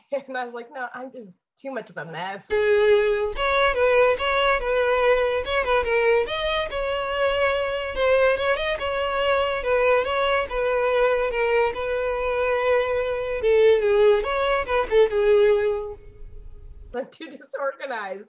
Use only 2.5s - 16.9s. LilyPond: \new Staff \with { instrumentName = "violin" } { \time 4/4 \tempo 4 = 143 gis'2 cis''4 b'4 | cis''4 b'2 cis''8 b'8 | ais'4 dis''4 cis''2~ | cis''4 c''4 cis''8 dis''8 cis''4~ |
cis''4 b'4 cis''4 b'4~ | b'4 ais'4 b'2~ | b'2 a'4 gis'4 | cis''4 b'8 a'8 gis'2 | }